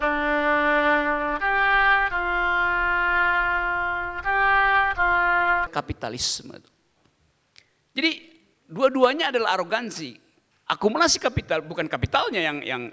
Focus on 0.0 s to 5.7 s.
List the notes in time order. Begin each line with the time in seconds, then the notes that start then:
0.00 D4
1.40 G4
2.10 F4
4.24 G4
4.96 F4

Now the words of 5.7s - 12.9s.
kapitalisme. Jadi dua-duanya adalah arogansi. Akumulasi kapital bukan kapitalnya yang yang